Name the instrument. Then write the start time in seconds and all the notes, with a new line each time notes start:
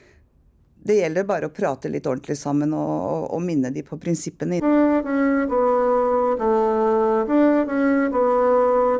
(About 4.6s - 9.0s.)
bassoon
4.60 D4
5.03 C#4
5.48 B3
6.38 A3
7.26 D4
7.66 C#4
8.11 B3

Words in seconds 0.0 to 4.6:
det gjelder bare å prate litt ordentlig sammen og, og, og minne de på prinsippene